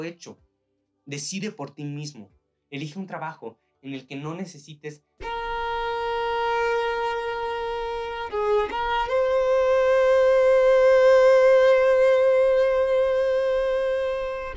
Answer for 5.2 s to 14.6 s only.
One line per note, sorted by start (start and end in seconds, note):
5.22 8.30 A#4
8.30 8.69 G#4
8.71 9.08 A#4
9.08 14.54 C5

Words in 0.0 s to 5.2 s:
hecho. Decide por ti mismo. Elige un trabajo en el que no necesites